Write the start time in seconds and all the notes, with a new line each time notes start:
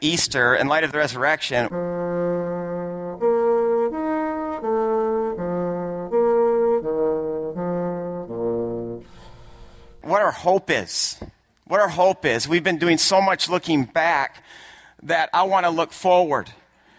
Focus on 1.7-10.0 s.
1.70 F3
3.19 A#3
3.90 D#4
4.61 A3
5.37 F3
6.10 A#3
6.81 D#3
7.54 F3
8.26 A#2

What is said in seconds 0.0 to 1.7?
Easter, in light of the resurrection,